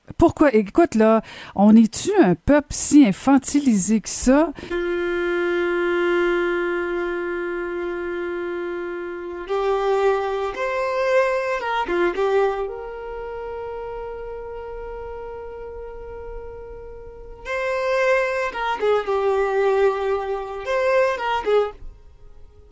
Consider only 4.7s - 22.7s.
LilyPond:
\new Staff \with { instrumentName = "violin" } { \time 4/4 \tempo 4 = 113 f'1~ | f'1~ | f'4 g'2 c''4~ | c''4 ais'8 f'8 g'4 ais'4~ |
ais'1~ | ais'1 | c''2 ais'8 gis'8 g'4~ | g'2 c''4 ais'8 gis'8 | }